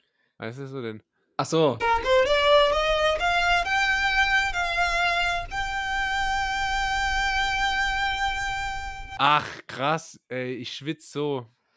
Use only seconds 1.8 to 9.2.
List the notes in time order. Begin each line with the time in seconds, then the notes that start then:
1.80 A#4
2.04 C5
2.25 D5
2.72 D#5
3.19 F5
3.64 G5
4.53 F5
5.50 G5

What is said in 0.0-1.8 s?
Weißt du, so den: Ach so.